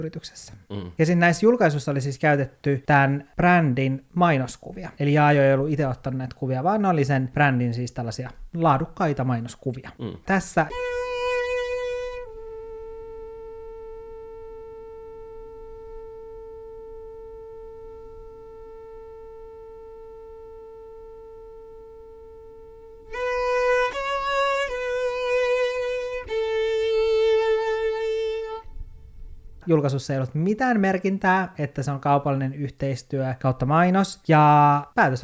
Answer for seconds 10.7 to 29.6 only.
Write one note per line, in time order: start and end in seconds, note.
10.70 12.24 B4
12.24 23.13 A4
23.13 23.91 B4
23.93 24.68 C#5
24.68 26.24 B4
26.28 28.61 A4